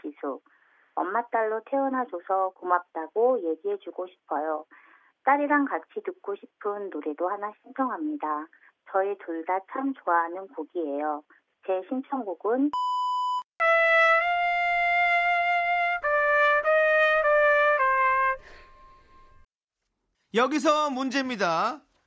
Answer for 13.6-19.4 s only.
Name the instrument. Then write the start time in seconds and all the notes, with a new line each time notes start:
trumpet
13.60 E5
14.20 F5
16.02 D5
16.64 D#5
17.23 D5
17.78 C5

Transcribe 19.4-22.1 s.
여기서 문제입니다.